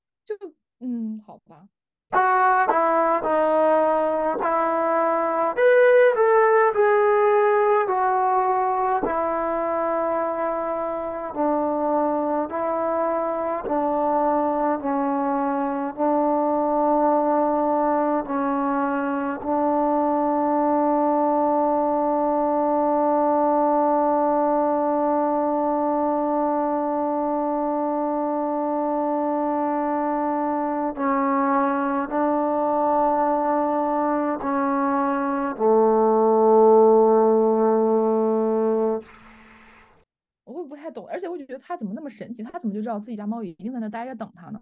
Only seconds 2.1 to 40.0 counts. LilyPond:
\new Staff \with { instrumentName = "trombone" } { \time 4/4 \tempo 4 = 52 fis'8 e'8 dis'4 e'4 b'8 a'8 | gis'4 fis'4 e'2 | d'4 e'4 d'4 cis'4 | d'2 cis'4 d'4~ |
d'1~ | d'1~ | d'4 cis'4 d'2 | cis'4 a2. | }